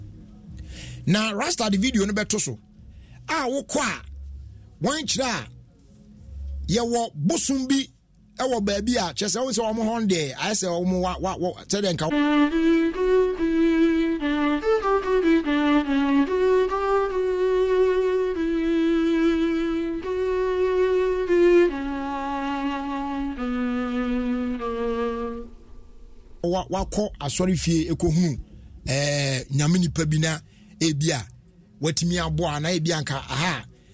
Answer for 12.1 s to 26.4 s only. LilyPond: \new Staff \with { instrumentName = "viola" } { \time 4/4 \tempo 4 = 144 d'4 e'4 fis'4 e'4~ | e'4 d'4 a'8 g'8 fis'8 e'8 | d'4 cis'4 fis'4 g'4 | fis'2. e'4~ |
e'2. fis'4~ | fis'2 f'4 cis'4~ | cis'2. b4~ | b2 ais2 | }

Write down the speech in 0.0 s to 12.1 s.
na rasta de video no bɛto so. A wokɔ a wɔnkyerɛ a yɛwɔ bosom bi ɛwɔ baabi a kyerɛ sɛ wo sɛ ɔmo hɔ deɛ ayɛ sɛ ɔmo sɛdeɛ nka